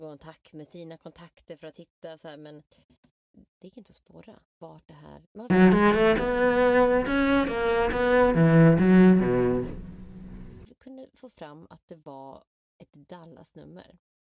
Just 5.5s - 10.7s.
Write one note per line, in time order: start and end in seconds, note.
5.50 5.72 F#3
5.72 5.93 G#3
5.93 6.15 A3
6.18 7.05 B3
7.06 7.47 C#4
7.47 7.91 A#3
7.91 8.34 B3
8.34 8.78 E3
8.78 9.20 F#3
9.20 9.63 B2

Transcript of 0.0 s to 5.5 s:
kontakt med sina kontakter för att hitta så här, men det gick inte att spåra vart det här, man